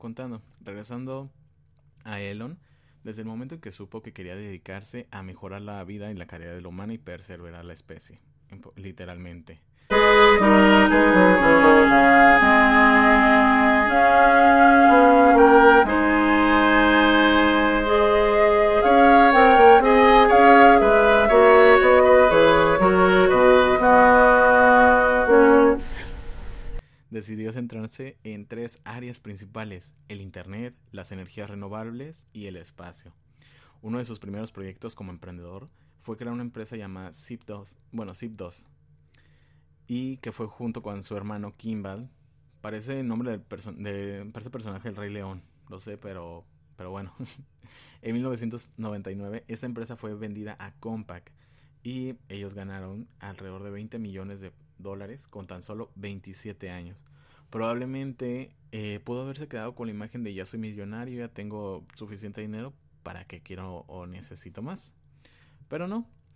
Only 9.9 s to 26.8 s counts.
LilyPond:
<<
  \new Staff \with { instrumentName = "flute" } { \time 4/4 \tempo 4 = 121 dis''2 b'4 cis''4 | f''4 dis''2. | f''2. g''4 | gis''1 |
dis''2 f''4 g''4 | gis''4 f''4 e''2 | dis''4 cis''2 dis''4~ | dis''2. cis''4 | }
  \new Staff \with { instrumentName = "oboe" } { \time 4/4 b'4 ais'4 gis'2~ | gis'1~ | gis'2. ais'4 | c''1~ |
c''2 cis''2 | dis''4 cis''4 b'4 cis''4~ | cis''8 b'4. ais'4 b'4 | fis'1 | }
  \new Staff \with { instrumentName = "clarinet" } { \time 4/4 gis'4 dis'2 cis'4~ | cis'4 c'2. | cis'1 | dis'1 |
gis'2. ais'4 | gis'2. fis'4~ | fis'4 gis'4 fis'2 | b2. cis'4 | }
  \new Staff \with { instrumentName = "bassoon" } { \time 4/4 gis4 g4 gis8 fis8 e8 dis8 | cis4 gis2. | cis'2 b4 ais4 | gis1~ |
gis2 cis'4 c'8 ais8 | c'4 cis'4 gis4 ais4 | b4 e4 fis4 b,4 | b2. ais4 | }
>>